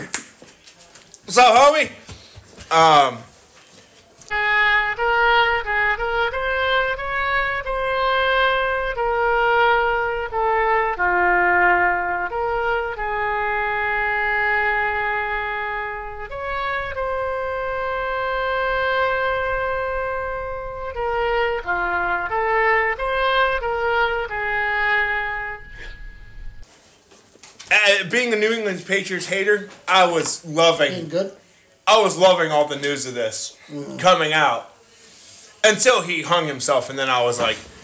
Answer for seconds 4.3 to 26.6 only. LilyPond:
\new Staff \with { instrumentName = "oboe" } { \time 4/4 \tempo 4 = 90 gis'4 ais'4 gis'8 ais'8 c''4 | cis''4 c''2 ais'4~ | ais'4 a'4 f'2 | ais'4 gis'2.~ |
gis'2 cis''4 c''4~ | c''1~ | c''4 ais'4 f'4 a'4 | c''4 ais'4 gis'2 | }